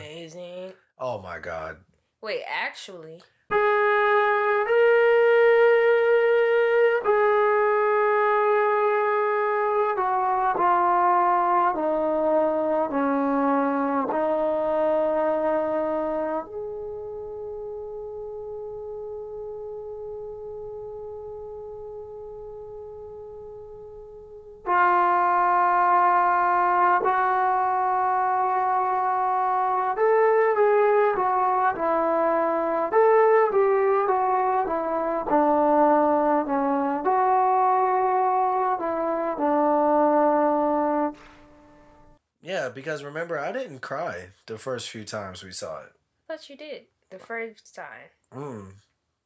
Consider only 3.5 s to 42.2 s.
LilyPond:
\new Staff \with { instrumentName = "trombone" } { \time 4/4 \tempo 4 = 51 gis'4 ais'2 gis'4~ | gis'4. fis'8 f'4 dis'4 | cis'4 dis'2 gis'4~ | gis'1~ |
gis'2 f'2 | fis'2~ fis'8 a'8 gis'8 fis'8 | e'4 a'8 g'8 fis'8 e'8 d'4 | cis'8 fis'4. e'8 d'4. | }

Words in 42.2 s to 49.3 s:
Yeah, because remember, I didn't cry the first few times we saw it. I thought you did the first time. Mm.